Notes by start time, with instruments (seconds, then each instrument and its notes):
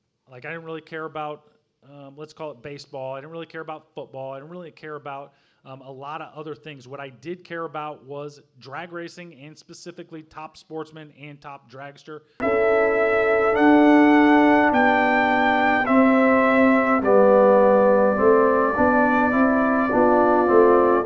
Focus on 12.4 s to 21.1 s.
12.40 tuba C#4, trombone E4, horn A4, trumpet E5
13.52 trombone D4, tuba D4, trumpet F#5
14.71 tuba B3, horn G4, trumpet G5
15.85 trombone C4, tuba C4, trumpet E5
17.02 tuba G3, trombone B3, trumpet D5
18.16 tuba A3, trombone C4
18.75 tuba B3, trombone D4
19.31 tuba C4, trombone E4
19.91 tuba B3, trombone D4, horn F4
20.46 tuba A3, trombone C4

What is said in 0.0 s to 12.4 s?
like, I didn't really care about um, let's call it baseball. I didn't really care about football. I didn't really care about um, a lot of other things. What I did care about was drag racing and specifically top sportsman and top dragster